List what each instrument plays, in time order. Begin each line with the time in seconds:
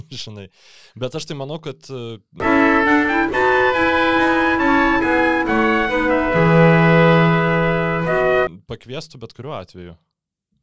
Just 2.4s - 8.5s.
2.40 double bass C#4, clarinet E4, oboe A4, trumpet E5
2.84 clarinet D4, double bass D4, trumpet F#5
3.07 clarinet E4, trumpet G5
3.30 double bass D#4, clarinet F#4, oboe B4, trumpet A5
3.72 double bass E4, clarinet E4, trumpet G#5
4.17 double bass D#4
4.58 double bass C#4, oboe C#5, trumpet A5
4.99 double bass B3, oboe G#4, trumpet G#5
5.46 double bass A3, oboe C#5, trumpet F#5
5.88 double bass B3, clarinet D#4, oboe B4
6.09 trumpet E5
6.31 double bass E3, clarinet G#4
8.05 double bass B3, clarinet F#4, trumpet D#5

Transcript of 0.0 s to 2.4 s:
žinai. Bet aš tai manau, kad e,